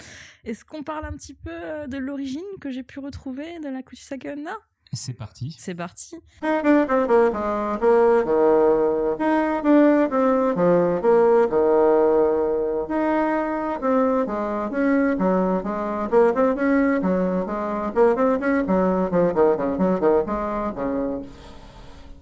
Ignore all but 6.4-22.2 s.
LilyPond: \new Staff \with { instrumentName = "bassoon" } { \time 4/4 \tempo 4 = 130 dis'8 d'8 c'8 ais8 gis4 ais4 | dis2 dis'4 d'4 | c'4 f4 ais4 dis4~ | dis2 dis'2 |
c'4 gis4 cis'4 fis4 | gis4 ais8 c'8 cis'4 fis4 | gis4 ais8 c'8 cis'8 fis4 f8 | dis8 cis8 fis8 dis8 gis4 cis4 | }